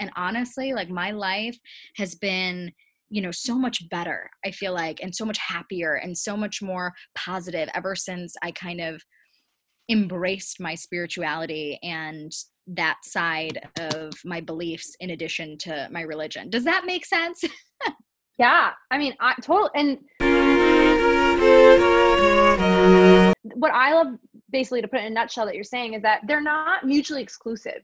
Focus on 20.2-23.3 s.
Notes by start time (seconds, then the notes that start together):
20.20 A#3 C#4 F4 A#4
20.58 C4 D#4
20.97 C#4 F4 A#4
21.37 C4 A4 C5
21.77 A#3 A#4 C#5
22.17 G#3 C#5
22.55 F#3 F#4 A#4 D#5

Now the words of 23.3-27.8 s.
what i love basically to put in a nutshell that you're saying is that they're not mutually exclusive